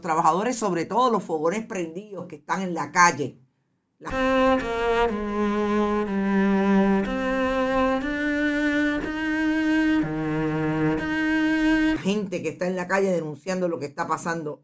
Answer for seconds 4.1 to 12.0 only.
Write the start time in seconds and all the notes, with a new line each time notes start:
4.10 C4
4.60 A#3
5.09 G#3
6.06 G3
7.05 C4
8.01 D4
9.04 D#4
10.02 D#3
10.98 D#4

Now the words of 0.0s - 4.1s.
trabajadores, sobre todo los fogones prendidos que están en la calle, la